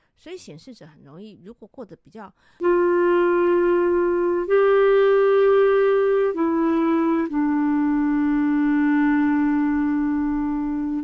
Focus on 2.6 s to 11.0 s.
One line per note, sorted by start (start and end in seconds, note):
2.60 4.47 F4
4.47 6.34 G4
6.34 7.27 E4
7.29 11.04 D4